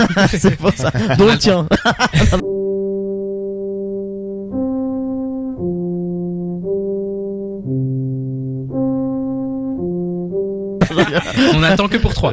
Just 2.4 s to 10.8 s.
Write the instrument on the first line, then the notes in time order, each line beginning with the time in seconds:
tuba
2.40 G3
4.51 C4
5.58 F3
6.62 G3
7.63 C3
8.72 C4
9.77 F3
10.30 G3